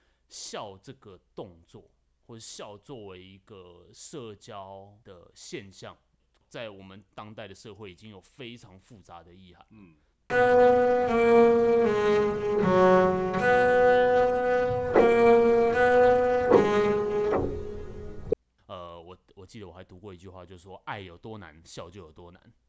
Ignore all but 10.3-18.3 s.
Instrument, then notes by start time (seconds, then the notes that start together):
double bass
10.30 B3
11.08 A#3
11.84 G#3
12.63 F#3
13.40 B3
14.99 A#3
15.73 B3
16.54 G#3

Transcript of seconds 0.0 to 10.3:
笑这个动作，或者笑作为一个社交的现象，在我们当代的社会已经有非常复杂的意涵，嗯。